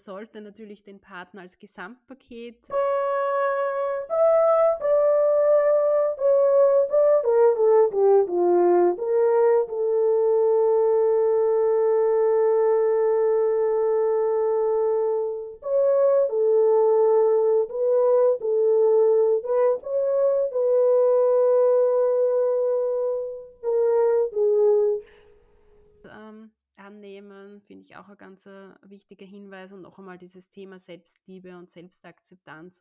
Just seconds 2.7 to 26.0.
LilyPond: \new Staff \with { instrumentName = "horn" } { \time 4/4 \tempo 4 = 86 cis''2 e''4 d''4~ | d''4 cis''4 d''8 ais'8 a'8 g'8 | f'4 ais'4 a'2~ | a'1~ |
a'2~ a'8 cis''4 a'8~ | a'4. b'4 a'4. | b'8 cis''4 b'2~ b'8~ | b'2 ais'4 gis'4 | }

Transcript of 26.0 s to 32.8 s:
ähm, annehmen, finde ich auch ein ganz äh, wichtiger Hinweis. Und noch einmal dieses Thema Selbstliebe und Selbstakzeptanz.